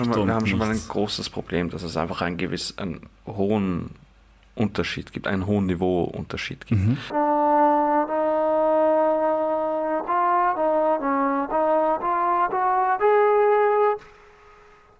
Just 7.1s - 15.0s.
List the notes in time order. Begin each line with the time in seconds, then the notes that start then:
7.10 D4
8.07 D#4
10.07 F4
10.56 D#4
10.99 C#4
11.50 D#4
12.01 F4
12.51 F#4
12.99 G#4